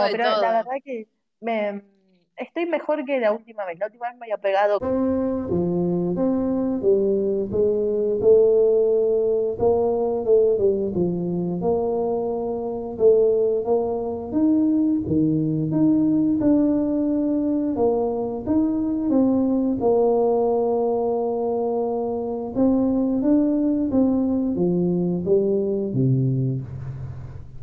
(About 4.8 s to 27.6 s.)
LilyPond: \new Staff \with { instrumentName = "tuba" } { \time 4/4 \tempo 4 = 88 c'4 f4 c'4 g4 | gis4 a2 ais4 | a8 g8 f4 ais2 | a4 ais4 dis'4 dis4 |
dis'4 d'2 ais4 | dis'4 c'4 ais2~ | ais2 c'4 d'4 | c'4 f4 g4 c4 | }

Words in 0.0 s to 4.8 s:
No, de pero todo. la verdad que me, estoy mejor que la última vez. La última vez me había pegado